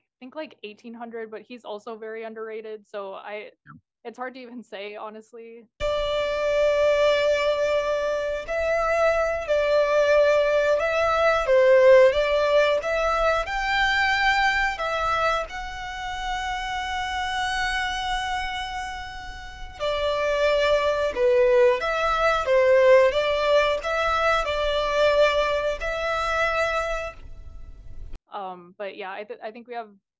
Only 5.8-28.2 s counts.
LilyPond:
\new Staff \with { instrumentName = "violin" } { \time 4/4 \tempo 4 = 90 d''1 | e''4. d''2 e''8~ | e''8 c''4 d''4 e''4 g''8~ | g''4. e''4 fis''4.~ |
fis''1~ | fis''4 d''2 b'4 | e''4 c''4 d''4 e''4 | d''2 e''2 | }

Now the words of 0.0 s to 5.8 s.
think like 1800, but he's also very underrated. So I yeah. it's hard to even say honestly.